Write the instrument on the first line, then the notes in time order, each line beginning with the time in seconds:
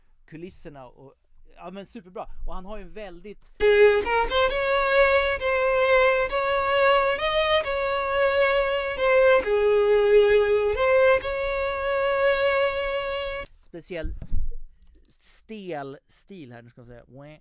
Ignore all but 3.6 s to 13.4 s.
violin
3.60 G#4
4.05 A#4
4.29 C5
4.49 C#5
5.39 C5
6.29 C#5
7.18 D#5
7.64 C#5
8.97 C5
9.44 G#4
10.75 C5
11.21 C#5